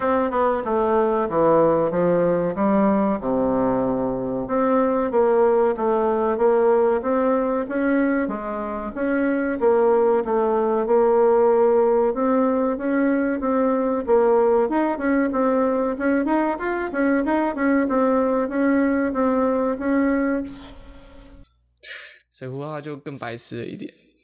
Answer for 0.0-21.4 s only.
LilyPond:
\new Staff \with { instrumentName = "bassoon" } { \time 4/4 \tempo 4 = 94 c'8 b8 a4 e4 f4 | g4 c2 c'4 | ais4 a4 ais4 c'4 | cis'4 gis4 cis'4 ais4 |
a4 ais2 c'4 | cis'4 c'4 ais4 dis'8 cis'8 | c'4 cis'8 dis'8 f'8 cis'8 dis'8 cis'8 | c'4 cis'4 c'4 cis'4 | }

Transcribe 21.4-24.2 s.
水壶的话就更白痴了一点，